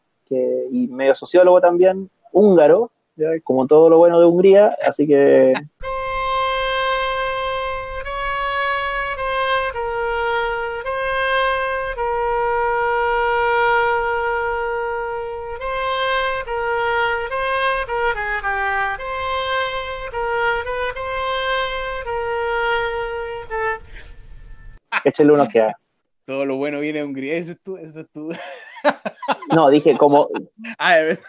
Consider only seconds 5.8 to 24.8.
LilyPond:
\new Staff \with { instrumentName = "oboe" } { \time 4/4 \tempo 4 = 107 c''1 | cis''2 c''4 ais'4~ | ais'4 c''2 ais'4~ | ais'1~ |
ais'4. c''4. ais'4~ | ais'8 c''4 ais'8 gis'8 g'4 c''8~ | c''4. ais'4 b'8 c''4~ | c''4 ais'2~ ais'8 a'8 | }